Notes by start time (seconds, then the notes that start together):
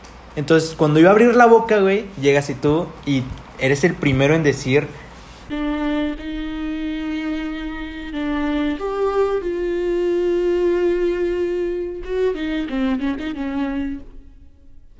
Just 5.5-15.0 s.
5.50 D4
6.18 D#4
8.13 D4
8.79 G4
9.41 F4
12.04 F#4
12.34 D#4
12.69 C4
12.99 C#4
13.19 D#4
13.34 C#4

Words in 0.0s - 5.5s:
Entonces, cuando iba a abrir la boca, güey, llegas y tú y eres el primero en decir,